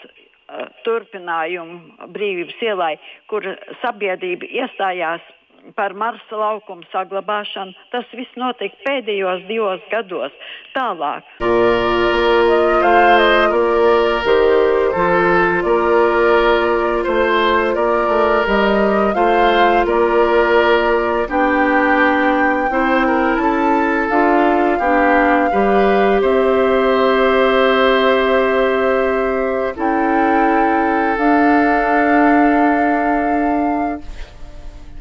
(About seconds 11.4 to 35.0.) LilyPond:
<<
  \new Staff \with { instrumentName = "flute" } { \time 4/4 \tempo 4 = 85 d''4. dis''8 f''8 dis''8 d''4 | c''2 d''2 | c''4 d''4 dis''4 f''4 | d''2 g''2~ |
g''4 a''4 f''2~ | f''4 e''2.~ | e''2 g''2 | f''1 | }
  \new Staff \with { instrumentName = "oboe" } { \time 4/4 ais'2 c''4 ais'4~ | ais'4 a'4 ais'2 | c''4 ais'2 c''4 | ais'2 g'2 |
c''8 ais'8 a'2 g'4 | b'4 c''2.~ | c''2 a'2~ | a'1 | }
  \new Staff \with { instrumentName = "clarinet" } { \time 4/4 f'1 | g'4 f'2.~ | f'2 g'4 f'4~ | f'2 d'2 |
e'2 f'4 d'4 | g'1~ | g'2 e'2 | d'1 | }
  \new Staff \with { instrumentName = "bassoon" } { \time 4/4 ais,4 ais4 a4 ais4 | dis4 f4 ais2 | a4 ais8 a8 g4 a4 | ais2 b2 |
c'4 cis'4 d'4 b4 | g4 c'2.~ | c'2 cis'2 | d'1 | }
>>